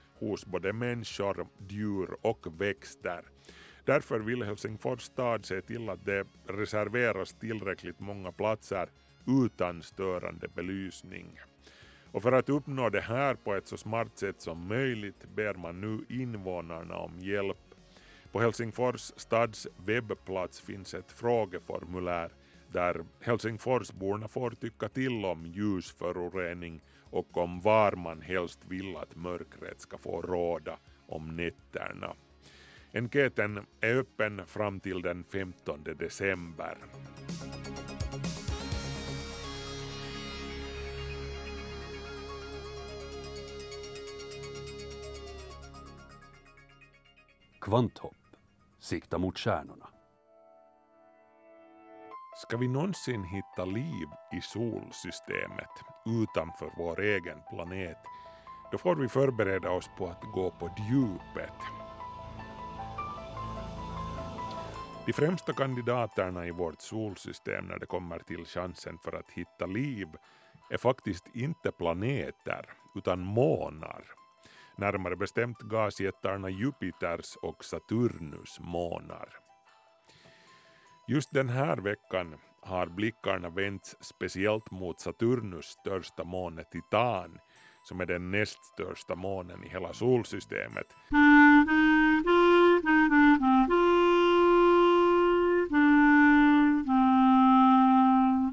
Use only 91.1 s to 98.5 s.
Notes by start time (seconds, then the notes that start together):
91.12 D4
91.65 D#4
92.24 F4
92.82 D#4
93.08 D4
93.38 C4
93.67 F4
95.69 D4
96.84 C4